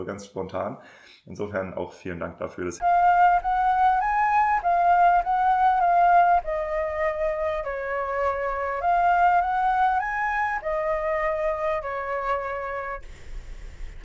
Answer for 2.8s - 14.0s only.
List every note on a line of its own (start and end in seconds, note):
2.80 3.40 F5
3.42 4.00 F#5
4.00 4.60 G#5
4.63 5.23 F5
5.23 5.80 F#5
5.80 6.40 F5
6.44 7.64 D#5
7.64 8.81 C#5
8.81 9.41 F5
9.41 9.99 F#5
9.99 10.59 G#5
10.62 11.82 D#5
11.82 13.02 C#5